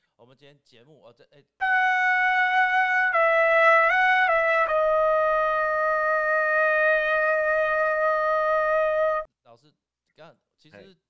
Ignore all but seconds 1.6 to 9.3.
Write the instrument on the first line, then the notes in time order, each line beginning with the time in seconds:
trumpet
1.60 F#5
3.13 E5
3.89 F#5
4.28 E5
4.67 D#5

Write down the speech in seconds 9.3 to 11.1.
老师刚其实。